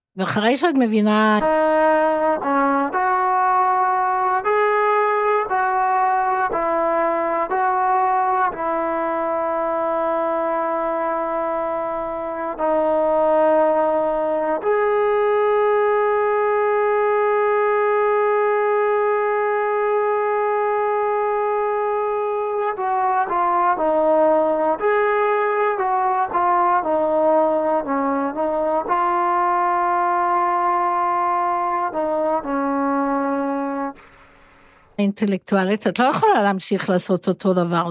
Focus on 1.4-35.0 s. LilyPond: \new Staff \with { instrumentName = "trombone" } { \time 4/4 \tempo 4 = 59 dis'4 cis'8 fis'4. gis'4 | fis'4 e'4 fis'4 e'4~ | e'2. dis'4~ | dis'4 gis'2.~ |
gis'1~ | gis'4 fis'8 f'8 dis'4 gis'4 | fis'8 f'8 dis'4 cis'8 dis'8 f'4~ | f'2 dis'8 cis'4. | }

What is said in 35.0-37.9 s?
אינטלקטואלית, את לא יכולה להמשיך לעשות אותו דבר,